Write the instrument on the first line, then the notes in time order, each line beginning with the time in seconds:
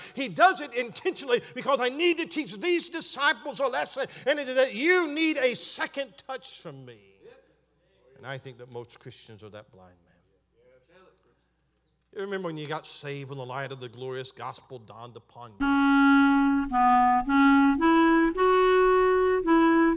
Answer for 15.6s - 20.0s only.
clarinet
15.60 C#4
16.70 B3
17.25 C#4
17.77 E4
18.34 F#4
19.42 E4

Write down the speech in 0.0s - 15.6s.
He does it intentionally because I need to teach these disciples a lesson, and it is that you need a second touch from me. And I think that most Christians are that blind man. You remember when you got saved when the light of the glorious gospel dawned upon